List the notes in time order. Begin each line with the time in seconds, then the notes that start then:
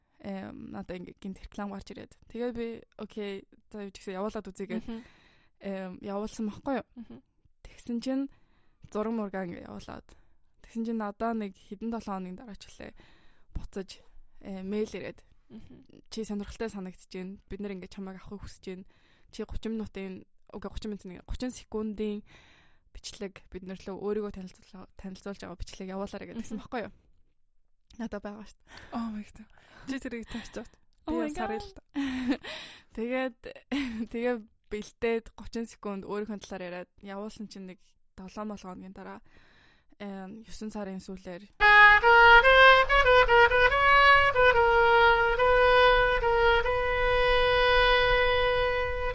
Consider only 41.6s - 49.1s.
41.60 G#4
42.02 A#4
42.42 C5
42.88 C#5
43.04 B4
43.27 A#4
43.49 B4
43.70 C#5
44.34 B4
44.54 A#4
45.37 B4
46.21 A#4
46.63 B4